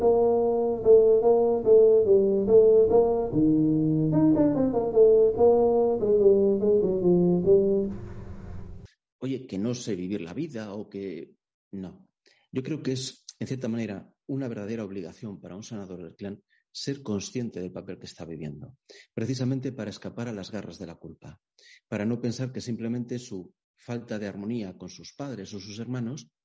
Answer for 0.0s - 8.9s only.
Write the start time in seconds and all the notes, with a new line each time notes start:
0.00 A#3
0.83 A3
1.22 A#3
1.64 A3
2.05 G3
2.47 A3
2.89 A#3
3.32 D#3
4.12 D#4
4.35 D4
4.55 C4
4.73 A#3
4.92 A3
5.37 A#3
6.00 G#3
6.19 G3
6.60 G#3
6.81 F#3
7.01 F3
7.45 G3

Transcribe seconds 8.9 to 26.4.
oye, que no sé vivir la vida o que no. Yo creo que es, en cierta manera, una verdadera obligación para un sanador del clan ser consciente del papel que está viviendo, precisamente para escapar a las garras de la culpa, para no pensar que simplemente su falta de armonía con sus padres o sus hermanos